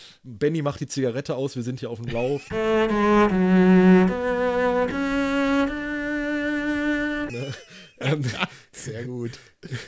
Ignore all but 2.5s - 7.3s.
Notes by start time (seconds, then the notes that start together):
2.51 A3
2.89 G#3
3.30 F#3
4.08 B3
4.91 C#4
5.68 D4